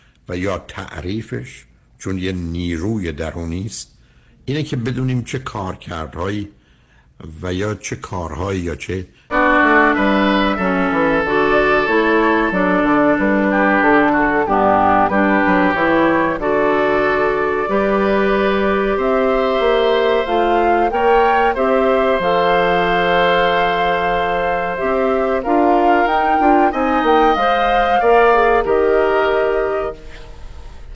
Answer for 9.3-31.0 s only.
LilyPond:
<<
  \new Staff \with { instrumentName = "flute" } { \time 4/4 \tempo 4 = 93 d''4 e''2 d''4 | cis''4 d''4 b'4 a'4 | g'4 b'4 cis''4 d''4~ | d''2. e''4~ |
e''4 f''4 g''4 e''4 | f''1 | e''4 f''4 g''4 gis''8 g''8 | f''2 dis''2 | }
  \new Staff \with { instrumentName = "oboe" } { \time 4/4 fis'4 b'4 a'2~ | a'2~ a'8 g'4 fis'8 | d'4 g'2 a'4~ | a'4 b'2 c''4~ |
c''2 cis''4 c''4~ | c''1~ | c''4 ais'2 dis''4~ | dis''4 d''4 ais'2 | }
  \new Staff \with { instrumentName = "clarinet" } { \time 4/4 d'2 cis'4 fis'4 | e'4 d'2. | b4 d'4 e'4 fis'4~ | fis'4 g'2.~ |
g'4 f'4 ais'4 g'4 | a'1 | g'4 f'4 dis'8 f'8 dis'4 | c''4 ais'8 gis'8 g'2 | }
  \new Staff \with { instrumentName = "bassoon" } { \time 4/4 b8 a8 g4 fis8 e8 d4 | a4 fis8 d8 g4 d4 | g,4 g8 fis8 e4 d4~ | d4 g2 c'4 |
ais4 a4 ais4 c'4 | f1 | c'4 d'4 dis'8 d'8 c'8 ais8 | gis4 ais4 dis2 | }
>>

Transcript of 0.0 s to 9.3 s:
و یا تعریفش چون یه نیروی درونی است اینه که بدونیم چه کارکردهایی و یا چه کارهایی یا چه